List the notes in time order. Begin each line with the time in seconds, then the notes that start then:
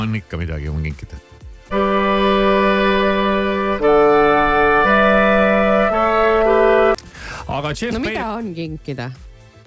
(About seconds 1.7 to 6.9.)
1.70 G3 G4 B4 D5
3.78 D3 A4 D5
3.85 F#5
4.83 G3 B4 E5
5.90 A3 A4 C#5
6.45 G4 B4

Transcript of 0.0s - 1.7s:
on ikka midagi on kinkida.